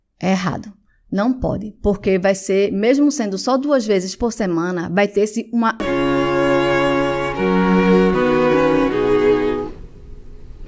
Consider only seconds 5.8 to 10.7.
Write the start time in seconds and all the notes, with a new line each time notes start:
5.80 C#3 C#4 F4 C#5
7.35 F#3 F#4 A#4
8.13 D#3 B3 B4
8.52 C#4
8.87 B2 D#4 G#4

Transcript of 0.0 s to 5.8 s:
É errado. Não pode, porque vai ser, mesmo sendo só duas vezes por semana, vai ter-se uma